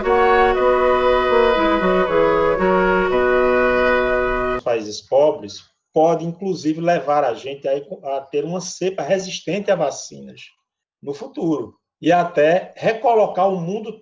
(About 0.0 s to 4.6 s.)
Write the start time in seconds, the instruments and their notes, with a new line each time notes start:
0.00 bassoon A#3, clarinet F#4, oboe C#5
0.06 flute F#5
0.54 bassoon B3, oboe B4, flute D#5
1.29 bassoon A#3
1.55 bassoon G#3, clarinet E4
1.79 bassoon F#3, clarinet F#4
2.06 bassoon E3, clarinet G#4, flute C#5
2.56 bassoon F#3, clarinet F#4, oboe A#4
3.09 bassoon B2, oboe B4, flute D#5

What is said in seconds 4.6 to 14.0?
países pobres pode, inclusive, levar a gente a, ter uma cepa resistente a vacinas no futuro e até recolocar o mundo